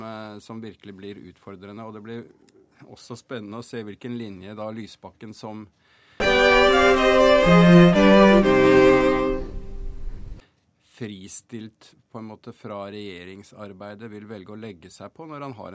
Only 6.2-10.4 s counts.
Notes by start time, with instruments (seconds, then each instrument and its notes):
6.20 cello B3, viola G4, violin D5 G5
6.67 cello C4, violin F5
6.95 violin C5 D#5
7.19 violin D5
7.42 cello F3, viola G#4, violin D#5
7.67 viola F4
7.93 cello G3, viola D4, violin B4 D5
8.17 viola G4
8.31 viola F4
8.41 cello C3, viola D#4, violin G4 C5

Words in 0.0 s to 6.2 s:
eh, som, virkelig blir utfordrende. Og det blir også spennende å se hvilken linje da Lysbakken som